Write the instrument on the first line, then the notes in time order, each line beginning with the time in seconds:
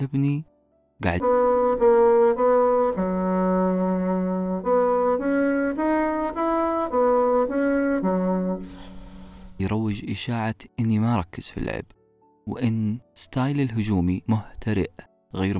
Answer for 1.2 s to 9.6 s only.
bassoon
1.20 B3
1.78 A#3
2.35 B3
2.96 F#3
4.62 B3
5.18 C#4
5.76 D#4
6.35 E4
6.90 B3
7.48 C#4
8.01 F#3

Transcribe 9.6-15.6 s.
يروج إشاعة أني ما ركز في اللعب وأن ستايل الهجومي مهترئ غير